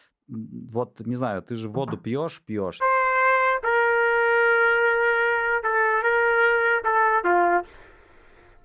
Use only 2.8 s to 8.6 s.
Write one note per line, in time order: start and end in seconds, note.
2.80 3.61 C5
3.63 5.63 A#4
5.63 6.03 A4
6.03 6.83 A#4
6.84 7.24 A4
7.24 7.64 F4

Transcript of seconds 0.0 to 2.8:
Вот, не знаю, ты же воду пьешь, пьешь.